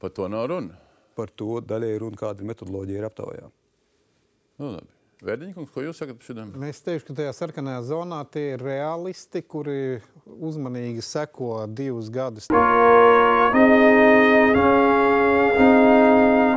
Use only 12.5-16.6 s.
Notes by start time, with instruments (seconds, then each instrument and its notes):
12.50 tuba A#3, trombone F4, horn A#4, trumpet C#5
13.51 tuba C4, trombone D#4, horn G#4, trumpet D#5
14.53 trombone C#4, tuba C#4, trumpet F5
15.56 tuba C4, trombone D#4